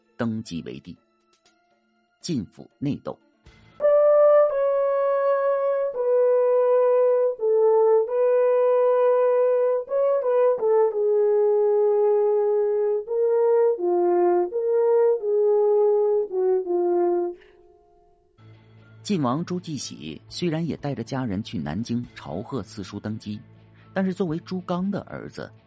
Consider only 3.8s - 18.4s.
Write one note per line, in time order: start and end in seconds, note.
3.80 4.49 D5
4.49 5.92 C#5
5.94 7.36 B4
7.38 8.08 A4
8.08 9.86 B4
9.87 10.22 C#5
10.22 10.58 B4
10.59 10.91 A4
10.91 13.06 G#4
13.06 13.78 A#4
13.78 14.49 F4
14.51 15.20 A#4
15.20 16.27 G#4
16.30 16.65 F#4
16.65 17.36 F4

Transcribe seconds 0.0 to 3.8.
登基为帝。晋府内斗。